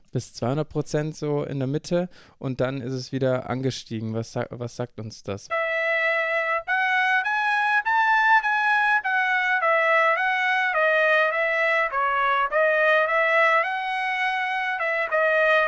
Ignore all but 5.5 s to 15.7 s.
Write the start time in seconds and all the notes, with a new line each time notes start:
5.50 E5
6.67 F#5
7.24 G#5
7.85 A5
8.42 G#5
9.03 F#5
9.61 E5
10.16 F#5
10.73 D#5
11.31 E5
11.91 C#5
12.50 D#5
13.07 E5
13.63 F#5
14.79 E5
15.11 D#5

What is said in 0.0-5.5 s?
bis 200 Prozent so in der Mitte und dann ist es wieder angestiegen. Was, was sagt uns das?